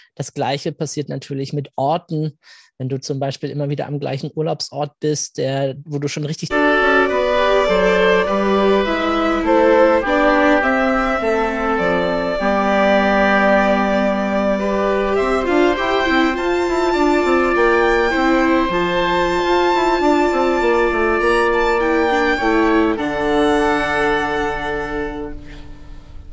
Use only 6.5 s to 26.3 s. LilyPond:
<<
  \new Staff \with { instrumentName = "violin" } { \time 4/4 \tempo 4 = 102 d''1 | e''4 c''4 d''4 e''4~ | e''4 d''2.~ | d''2~ d''8. e''8 f''8 g''16~ |
g''8. a''2 g''4~ g''16~ | g''8. a''2.~ a''16~ | a''4 ais''8 a''8 g''2 | fis''1 | }
  \new Staff \with { instrumentName = "oboe" } { \time 4/4 a'4 b'4 c''4 b'4~ | b'4 a'4 g'2 | a'2 g'2~ | g'4.~ g'16 b'4 c''4~ c''16~ |
c''4.~ c''16 d''2 c''16~ | c''2. d''4~ | d''2. cis''4 | a'1 | }
  \new Staff \with { instrumentName = "viola" } { \time 4/4 fis'4. g'8 a'4 g'4 | e'2 d'4 c'4~ | c'2 b2~ | b4.~ b16 g'4. f'8 g'16~ |
g'16 e'8 f'2. e'16~ | e'8. f'2.~ f'16~ | f'2 e'8 d'8 e'4 | d'1 | }
  \new Staff \with { instrumentName = "bassoon" } { \time 4/4 d'8 cis'8 b4 fis4 g4 | gis4 a4 b4 c'4 | a4 f4 g2~ | g2~ g8. c'8 d'8 e'16~ |
e'16 c'8 f'8 e'8 d'8 c'8 ais4 c'16~ | c'8. f4~ f16 f'8 e'8 d'8 c'8 | ais8 a8 ais2 a4 | d1 | }
>>